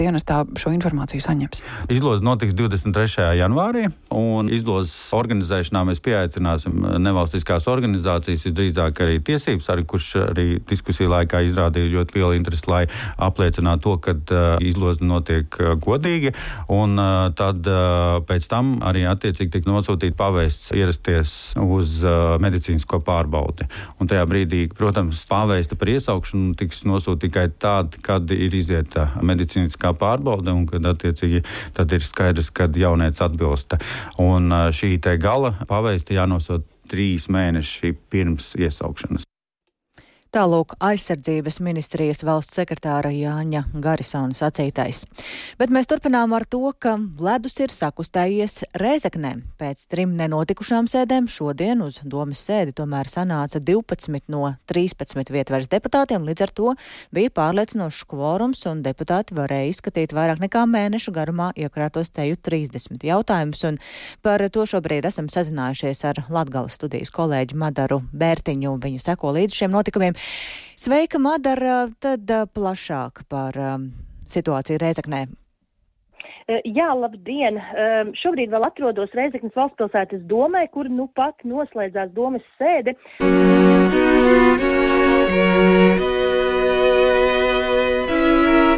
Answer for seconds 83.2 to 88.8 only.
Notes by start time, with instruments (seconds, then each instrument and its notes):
83.20 cello F#3, viola A#3, violin C#4 F#4
83.89 cello B3, viola B3, violin D#4
84.24 violin F4
84.57 cello A#3, viola C#4, violin F#4 C#5
85.27 cello F#3, viola F#4, violin A#4
85.97 cello B3, violin B4 D#5
88.07 cello C#4, viola E4, violin E5
88.44 violin A#4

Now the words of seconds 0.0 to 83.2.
dienestā, šo informāciju saņems? Izloze notiks 23. janvārī, un izlozes organizēšanā mēs pieaicināsim nevalstiskās organizācijas, visdrīzāk arī tiesības, arī kurš arī diskusiju laikā izrādīja ļoti lielu interesi, lai apliecinātu to, ka uh, izloze notiek uh, godīgi, un uh, tad uh, pēc tam arī attiecīgi tiek nosūtīta pavēsts ierasties uz uh, medicīnisko pārbaudi. Un tajā brīdī, protams, pavēsta par iesaukšanu tiks nosūtīta tikai tad, kad ir izieta medicīniskā pārbaude un kad attiecīgi ir skaidrs, kad jaunieci atbilst. Un uh, šī gala pavēsta jānosūta trīs mēneši pirms iesaukšanas. Tālūk aizsardzības ministrijas valsts sekretāra Jāņa Garisona sacītais. Bet mēs turpinām ar to, ka ledus ir sakustējies Rēzeknē. Pēc trim nenotikušām sēdēm šodien uz domas sēdi tomēr sanāca 12 no 13 vietvaras deputātiem, līdz ar to bija pārliecinošs kvorums un deputāti varēja izskatīt vairāk nekā mēnešu garumā iekrātos teju 30 jautājumus. Un par to šobrīd esam sazinājušies ar Latgales studijas kolēģi Madaru Bērtiņu. Viņa seko līdz šiem notikumiem. Sveika, Madara, tad plašāk par situāciju Reizeknē. Jā, labdien! Šobrīd vēl atrodos Reizeknas valstspilsētas domē, kur nu pat noslēdzās domas sēde.